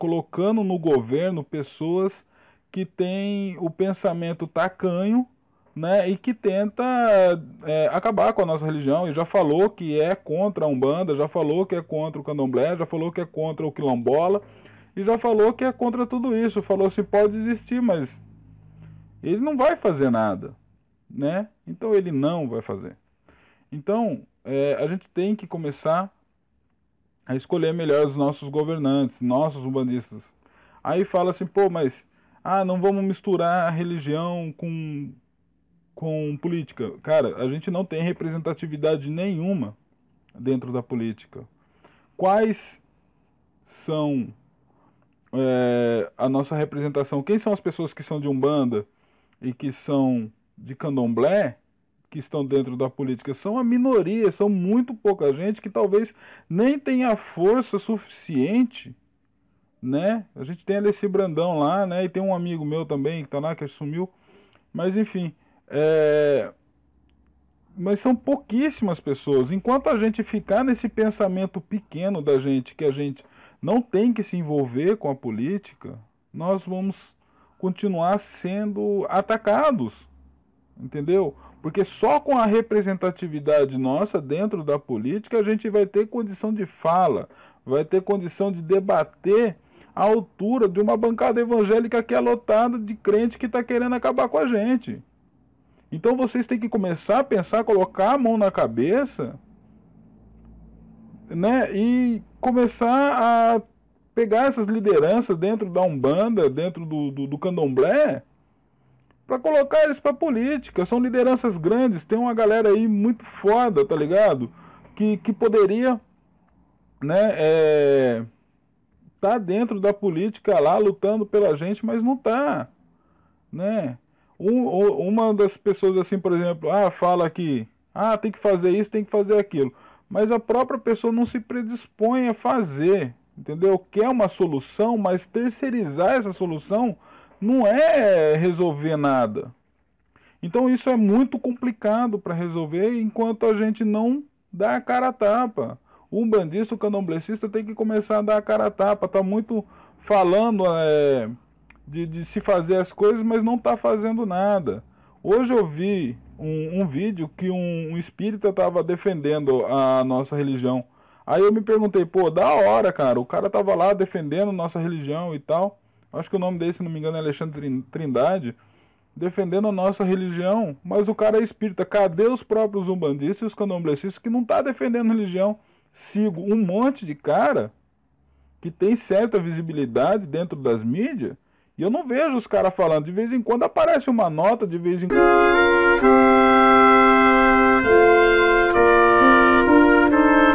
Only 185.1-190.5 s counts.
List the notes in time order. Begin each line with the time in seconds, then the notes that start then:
185.10 C#4 F4 G#4 F5
185.54 A#4
185.98 C4 G4 C5 E5
187.83 A3 F4 F5
188.73 A#3 A#4 D5
189.19 C4
189.64 D4 A#4
190.10 D#4 A4 C5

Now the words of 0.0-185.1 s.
colocando no governo pessoas que têm o pensamento tacanho né, e que tenta é, acabar com a nossa religião e já falou que é contra a Umbanda, já falou que é contra o Candomblé, já falou que é contra o Quilombola, e já falou que é contra tudo isso. Falou se pode existir, mas ele não vai fazer nada, né? Então ele não vai fazer. Então é, a gente tem que começar a escolher melhor os nossos governantes, nossos umbandistas. Aí fala assim, pô, mas ah, não vamos misturar a religião com com política. Cara, a gente não tem representatividade nenhuma dentro da política. Quais são é, a nossa representação. Quem são as pessoas que são de Umbanda e que são de Candomblé, que estão dentro da política? São a minoria, são muito pouca gente que talvez nem tenha força suficiente. Né? A gente tem Alessi Brandão lá, né? E tem um amigo meu também que tá lá, que sumiu. Mas enfim, é... mas são pouquíssimas pessoas. Enquanto a gente ficar nesse pensamento pequeno da gente, que a gente não tem que se envolver com a política, nós vamos continuar sendo atacados. Entendeu? Porque só com a representatividade nossa dentro da política a gente vai ter condição de fala, vai ter condição de debater a altura de uma bancada evangélica que é lotada de crente que está querendo acabar com a gente. Então vocês têm que começar a pensar, colocar a mão na cabeça né, e começar a pegar essas lideranças dentro da Umbanda, dentro do, do, do Candomblé, para colocar eles para política. São lideranças grandes, tem uma galera aí muito foda, tá ligado? Que, que poderia, né, é, tá dentro da política lá lutando pela gente, mas não tá, né? Um, uma das pessoas assim, por exemplo, ah, fala que ah, tem que fazer isso, tem que fazer aquilo, mas a própria pessoa não se predispõe a fazer, entendeu? Quer uma solução, mas terceirizar essa solução não é resolver nada. Então isso é muito complicado para resolver enquanto a gente não dá a cara a tapa. O bandista, o candomblessista tem que começar a dar a cara a tapa. Tá muito falando é, de, de, se fazer as coisas, mas não está fazendo nada. Hoje eu vi um, um vídeo que um, um espírita estava defendendo a nossa religião. Aí eu me perguntei, pô, da hora, cara. O cara tava lá defendendo nossa religião e tal. Acho que o nome dele, se não me engano, é Alexandre Trindade. Defendendo a nossa religião. Mas o cara é espírita. Cadê os próprios umbandistas e os candomblecistas que não tá defendendo religião? sigo um monte de cara que tem certa visibilidade dentro das mídias e eu não vejo os caras falando. De vez em quando aparece uma nota, de vez em